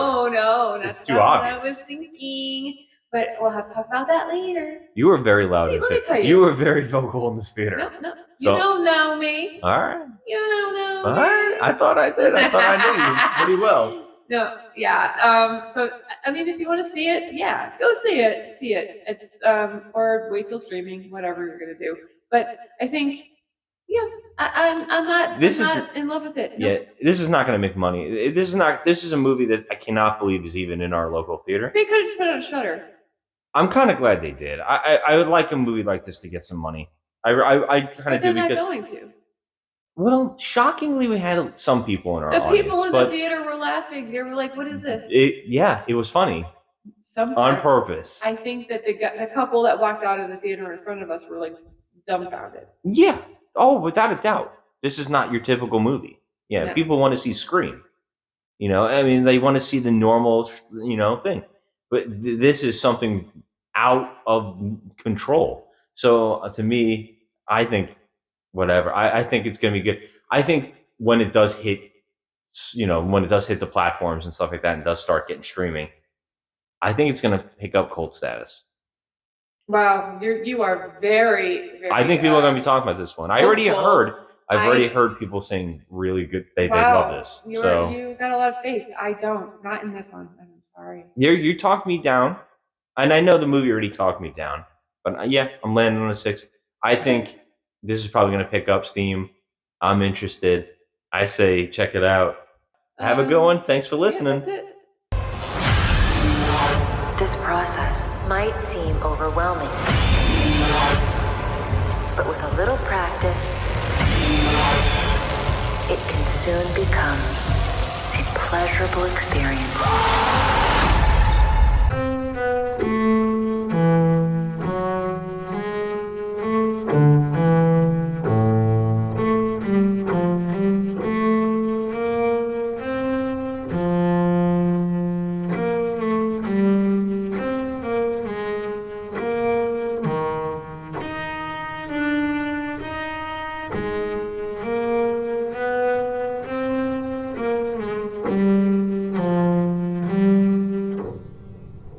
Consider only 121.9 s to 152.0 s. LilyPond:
\new Staff \with { instrumentName = "double bass" } { \time 4/4 \tempo 4 = 66 c'8 b8 a4 e4 fis4 | gis4 a8 d8 e4 a,4 | a8 g8 f8 g8 a4 ais4 | c'4 f2 ais8 a8 |
g4 c'8 ais8 gis4 ais4 | dis4 dis'4 d'4 dis'4 | gis4 ais4 b4 c'4 | ais8 gis8 g4 f4 g4 | }